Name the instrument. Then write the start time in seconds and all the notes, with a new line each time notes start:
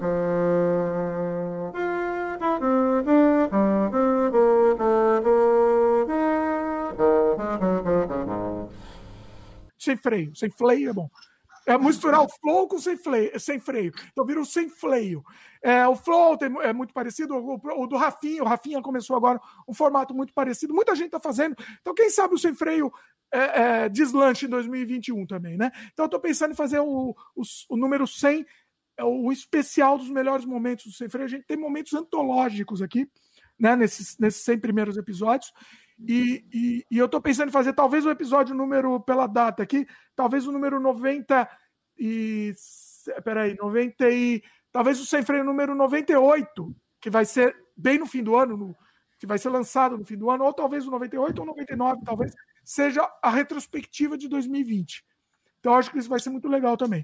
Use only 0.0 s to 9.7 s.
bassoon
0.00 F3
1.73 F4
2.40 E4
2.60 C4
3.05 D4
3.51 G3
3.90 C4
4.31 A#3
4.78 A3
5.22 A#3
6.06 D#4
6.97 D#3
7.36 G#3
7.59 F#3
7.84 F3
8.08 C#3
8.25 G#2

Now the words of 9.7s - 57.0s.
Sem freio, sem freio é bom. É misturar o flow com sem, freio, sem freio. Então vira o sem freio. É, o flow tem, é muito parecido, o, o, do Rafinha, o Rafinha começou agora um formato muito parecido. Muita gente está fazendo. Então, quem sabe o sem freio é, é, deslanche em 2021 também, né? Então, eu estou pensando em fazer o, o, o número 100, é o especial dos melhores momentos do sem freio. A gente tem momentos antológicos aqui, né? Nesses, nesses 100 primeiros episódios. E, e, e, eu estou pensando em fazer talvez o episódio número, pela data aqui, talvez o número 90 e. Peraí, 90 e. Talvez o sem freio número 98, que vai ser bem no fim do ano, no, que vai ser lançado no fim do ano, ou talvez o 98 ou 99, talvez, seja a retrospectiva de 2020. Então, acho que isso vai ser muito legal também.